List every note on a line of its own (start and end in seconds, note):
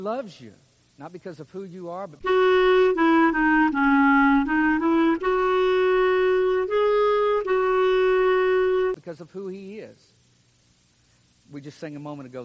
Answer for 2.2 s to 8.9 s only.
2.24 2.95 F#4
2.95 3.32 E4
3.32 3.70 D#4
3.72 4.45 C#4
4.45 4.79 D#4
4.79 5.16 E4
5.20 6.67 F#4
6.67 7.42 G#4
7.45 8.94 F#4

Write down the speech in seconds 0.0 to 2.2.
loves you, not because of who you are, but